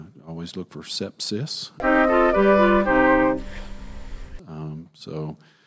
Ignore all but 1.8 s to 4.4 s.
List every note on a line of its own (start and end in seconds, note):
1.80 2.34 C4
1.80 2.06 D#4
1.80 2.07 G4
1.80 2.31 D#5
2.07 2.33 F4
2.07 2.32 A4
2.31 2.87 G3
2.31 2.57 G4
2.31 2.84 B4
2.31 2.84 D5
2.57 2.83 F4
2.84 3.39 C3
2.84 3.36 D#4
2.84 3.36 G4
2.84 3.37 C5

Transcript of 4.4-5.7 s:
Um, so